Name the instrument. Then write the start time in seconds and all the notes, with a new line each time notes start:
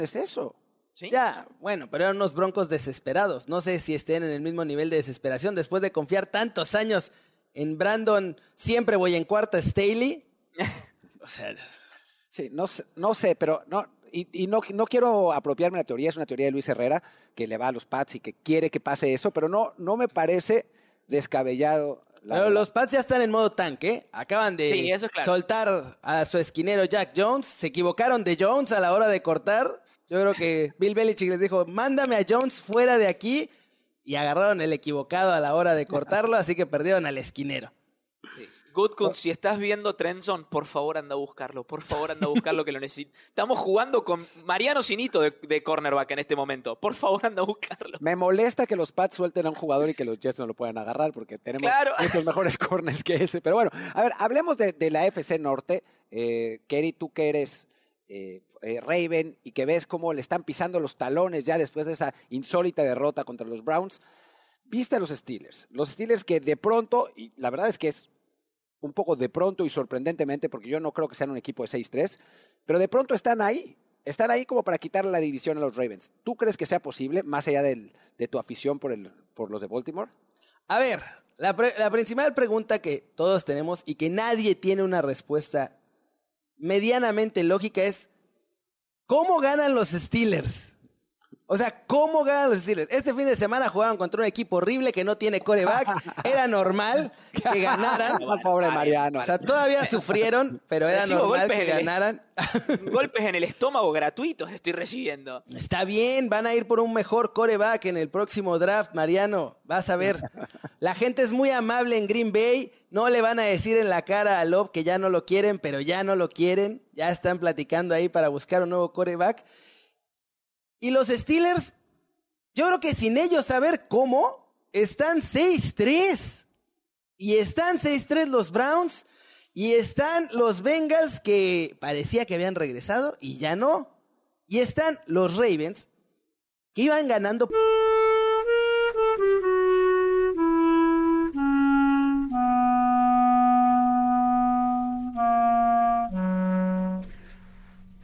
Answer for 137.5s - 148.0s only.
clarinet
137.50 A4
138.44 A#4
138.93 A4
139.18 G4
139.40 F#4
140.34 E4
141.33 C#4
142.27 B3
145.13 A#3
146.08 F#3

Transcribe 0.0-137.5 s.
es eso. ¿Sí? Ya, bueno, pero eran unos broncos desesperados. No sé si estén en el mismo nivel de desesperación después de confiar tantos años en Brandon. Siempre voy en cuarta, Staley. o sea, Sí, no, sé- no sé, pero no, y, y no, no quiero apropiarme de la teoría, es una teoría de Luis Herrera, que le va a los Pats y que quiere que pase eso, pero no, no me parece descabellado. la pero verdad. los Pats ya están en modo tanque. Acaban de Sí, eso es claro. soltar a su esquinero Jack Jones. Se equivocaron de Jones a la hora de cortar. Yo creo que Bill Belichick les dijo, mándame a Jones fuera de aquí. Y agarraron el equivocado a la hora de cortarlo, así que perdieron al esquinero. Goodkun, si estás viendo Trenson, por favor anda a buscarlo. Por favor anda a buscarlo que lo necesito. Estamos jugando con Mariano Sinito de, de cornerback en este momento. Por favor anda a buscarlo. Me molesta que los Pats suelten a un jugador y que los Jets no lo puedan agarrar porque tenemos Claro. muchos mejores corners que ese. Pero bueno, a ver, hablemos de, de la FC Norte. Eh, Kerry, tú que eres eh, eh, Raven y que ves cómo le están pisando los talones ya después de esa insólita derrota contra los Browns. Viste a los Steelers. Los Steelers que de pronto, y la verdad es que es un poco de pronto y sorprendentemente, porque yo no creo que sean un equipo de 6-3, pero de pronto están ahí. Están ahí como para quitarle la división a los Ravens. ¿Tú crees que sea posible, más allá de tu afición por, los de Baltimore? A ver, la principal pregunta que todos tenemos y que nadie tiene una respuesta medianamente lógica es, ¿cómo ganan los Steelers? O sea, ¿cómo ganan los Steelers? Este fin de semana jugaban contra un equipo horrible que no tiene coreback. Era normal que ganaran. Pobre Mariano. O sea, todavía sufrieron, pero era Recibo normal golpes que en el- ganaran. Golpes en el estómago gratuitos estoy recibiendo. Está bien, van a ir por un mejor coreback en el próximo draft, Mariano. Vas a ver. La gente es muy amable en Green Bay. No le van a decir en la cara a Love que ya no lo quieren, pero ya no lo quieren. Ya están platicando ahí para buscar un nuevo coreback. Y los Steelers, yo creo que sin ellos saber cómo, están 6-3. Y están 6-3 los Browns. Y están los Bengals que parecía que habían regresado y ya no. Y están los Ravens que iban ganando